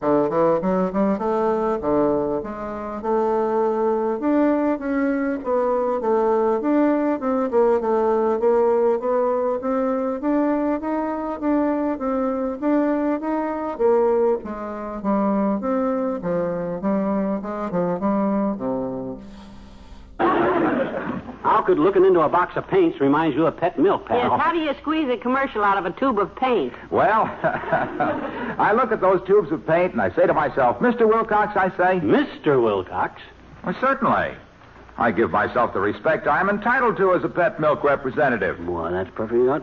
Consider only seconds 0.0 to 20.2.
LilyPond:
\new Staff \with { instrumentName = "bassoon" } { \time 4/4 \tempo 4 = 100 d8 e8 fis8 g8 a4 d4 | gis4 a2 d'4 | cis'4 b4 a4 d'4 | c'8 ais8 a4 ais4 b4 |
c'4 d'4 dis'4 d'4 | c'4 d'4 dis'4 ais4 | gis4 g4 c'4 f4 | g4 gis8 f8 g4 c4 | }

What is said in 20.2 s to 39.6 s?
How could looking into a box of paints remind you of Pet Milk, pal? Yes, how do you squeeze a commercial out of a tube of paint? Well, I look at those tubes of paint and I say to myself, Mr. Wilcox, I say, Mr. Wilcox? well, certainly. I give myself the respect I am entitled to as a pet milk representative. Well, that's perfectly good.